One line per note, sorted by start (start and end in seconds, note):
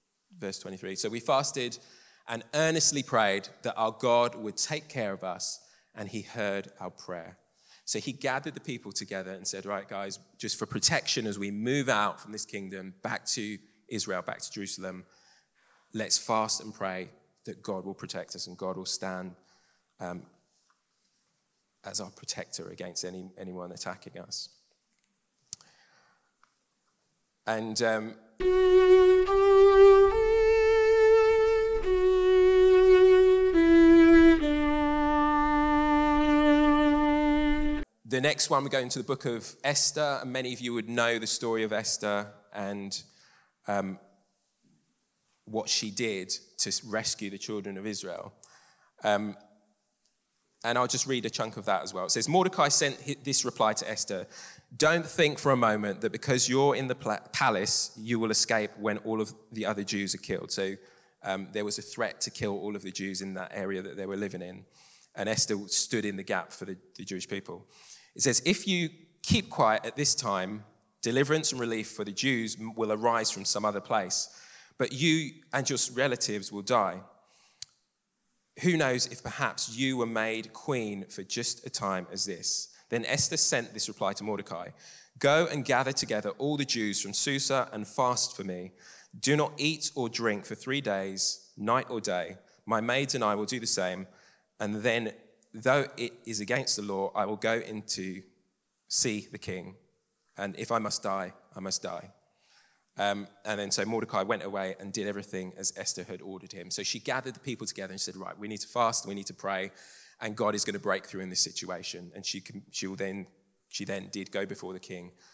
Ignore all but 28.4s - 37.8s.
28.40 29.26 F#4
29.26 30.11 G4
30.11 31.82 A4
31.84 33.54 F#4
33.54 34.39 E4
34.40 37.82 D4